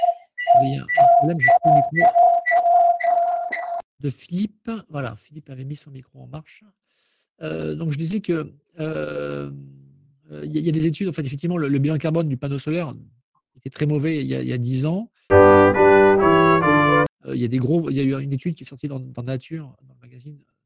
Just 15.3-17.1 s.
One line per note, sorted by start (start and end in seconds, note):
15.30 15.75 G2
15.30 15.74 B3
15.30 15.73 D4
15.30 15.73 G4
15.73 16.22 G3
15.73 16.18 D4
15.73 16.64 G4
15.73 16.18 B4
16.18 16.63 E3
16.18 16.61 E4
16.18 16.61 C#5
16.61 17.06 D3
16.61 17.06 F4
16.61 16.86 A4
16.61 17.06 D5
16.88 17.06 B4